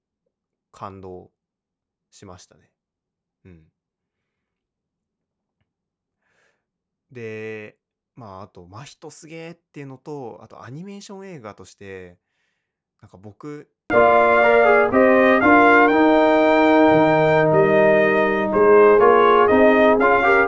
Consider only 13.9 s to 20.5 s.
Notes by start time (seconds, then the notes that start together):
13.90 A#3 F4 D5 F5
14.43 A#4
14.65 G#4
14.91 C4 G4 C5 D#5
15.40 D4 F4 A#4 F5
15.87 D#4 G5
16.91 D#3
17.52 G3 D#5
18.51 G#3 G#4 C5
18.97 A#3 F4 C#5
19.47 C4 D#4 D#5
19.98 C#4 F4 F5
20.23 G4 A#4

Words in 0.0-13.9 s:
感動しましたね。うん。でまああと真人すげえっていうのとあとアニメーション映画としてなんか僕